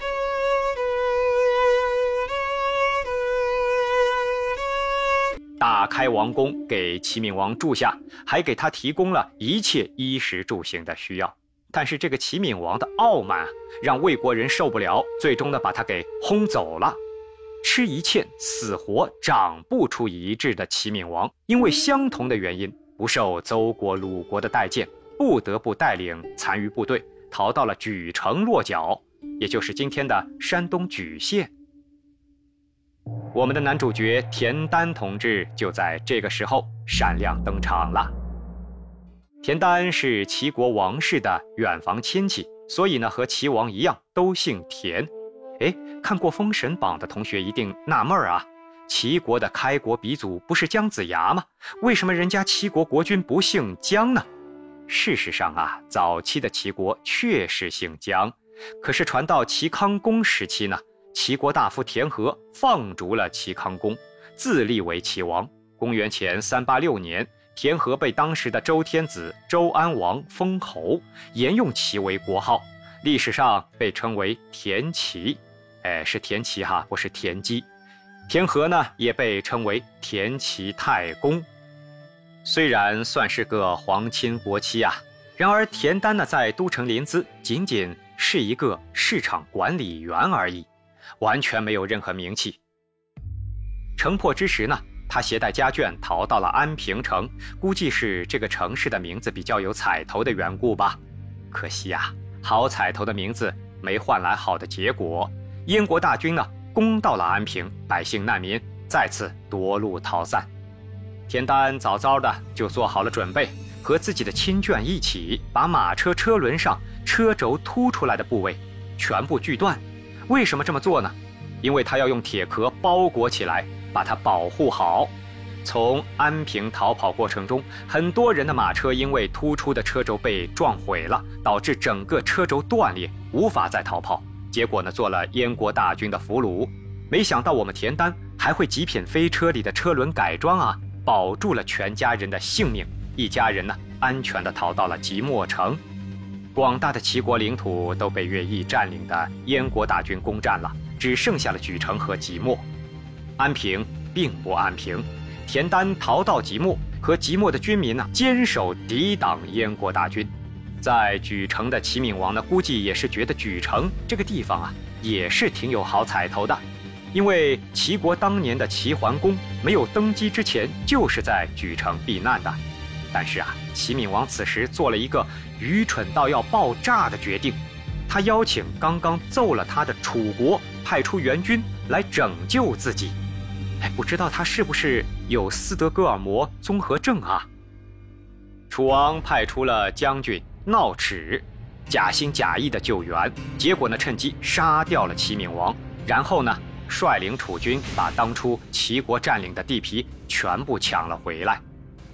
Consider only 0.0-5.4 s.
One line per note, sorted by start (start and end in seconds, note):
0.00 0.76 C#5
0.76 2.28 B4
2.28 3.04 C#5
3.04 4.56 B4
4.56 5.33 C#5